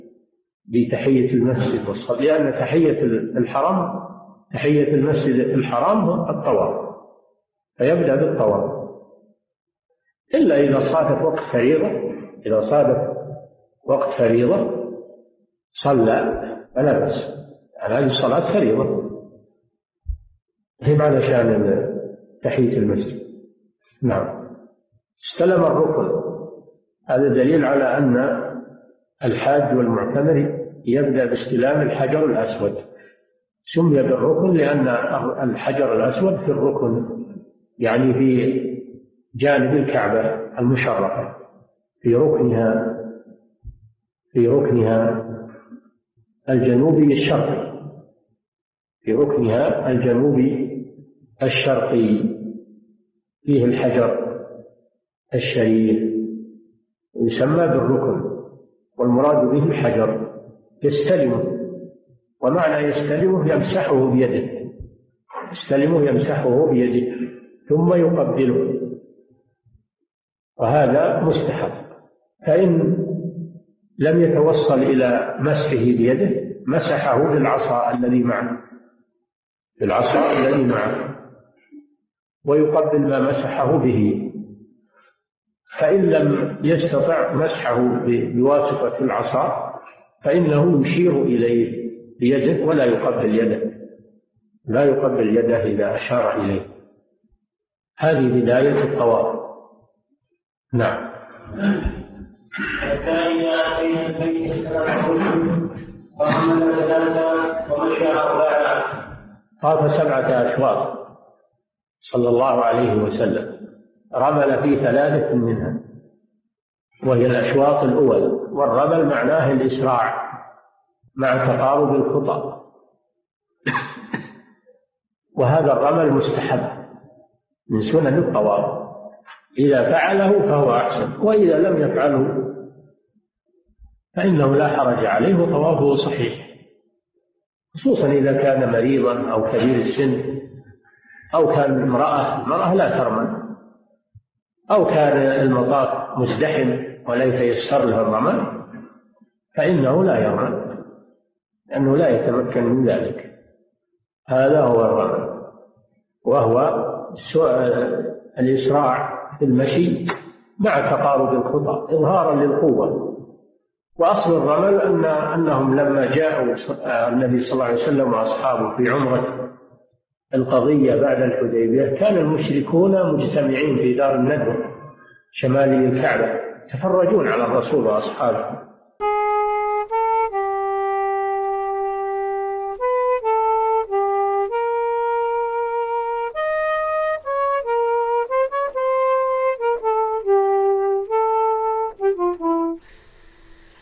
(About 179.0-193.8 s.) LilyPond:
\new Staff \with { instrumentName = "saxophone" } { \time 4/4 \tempo 4 = 139 gis'2 a'4 g'4~ | g'1~ | g'8. b'4 a'4. g'8.~ | g'8. ais'2.~ ais'16~ |
ais'4 dis''2 cis''4 | ais'4. c''8 cis''8 c''4.~ | c''8 ais'8 a'4 g'2 | a'2 g'8 f'8 e'4 | }